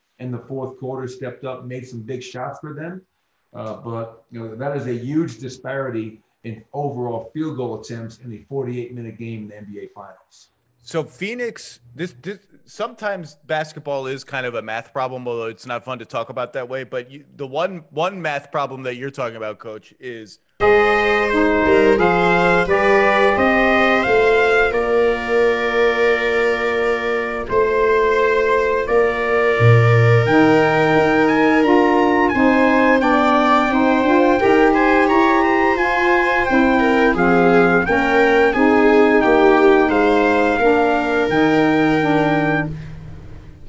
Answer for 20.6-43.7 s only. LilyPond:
<<
  \new Staff \with { instrumentName = "trumpet" } { \time 4/4 \tempo 4 = 87 dis''4 c''4 f''4 d''4 | dis''4 f''4 d''2~ | d''2 c''2 | d''2 g''4. gis''8 |
ais''4 gis''4 g''2~ | g''8 gis''8 ais''4 gis''4 g''4 | f''4 g''4 gis''4 g''4 | f''2 g''2 | }
  \new Staff \with { instrumentName = "viola" } { \time 4/4 c''4. ais'8 c''4 b'4 | c''2 ais'2~ | ais'2 c''2 | ais'1~ |
ais'4 c''4 d''4 c''4 | ais'8 c''8 cis''8 c''2 ais'8 | gis'4 ais'4 gis'4 g'4 | c''4 ais'2. | }
  \new Staff \with { instrumentName = "saxophone" } { \time 4/4 gis'4 dis'4 gis'4 g'4~ | g'4 f'2.~ | f'1~ | f'2 dis'2 |
f'4 dis'4 d'4 dis'8 f'8 | g'2 f'4 e'4 | c'4 cis'4 dis'2~ | dis'4 d'4 dis'4 d'4 | }
  \new Staff \with { instrumentName = "tuba" } { \time 4/4 gis4. g8 f4 g4 | c'4 a4 ais2~ | ais2 a2 | ais4 ais,4 dis4 dis'4 |
d'4 c'4 b4 c'8 d'8 | dis'4 e'4 f'4 c'4 | f4 ais4 c'4 ais4 | gis4 ais4 dis2 | }
>>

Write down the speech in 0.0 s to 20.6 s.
in the fourth quarter stepped up, made some big shots for them. Uh, but, you know, that is a huge disparity in overall field goal attempts in a 48 minute game in the NBA Finals. So Phoenix, this, this sometimes basketball is kind of a math problem, although it's not fun to talk about that way. But you, the one one math problem that you're talking about, Coach, is